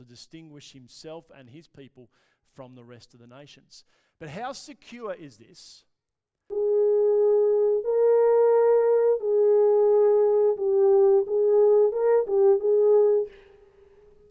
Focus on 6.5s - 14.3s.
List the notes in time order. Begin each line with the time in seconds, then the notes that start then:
6.50 G#4
7.84 A#4
9.20 G#4
10.57 G4
11.26 G#4
11.92 A#4
12.26 G4
12.59 G#4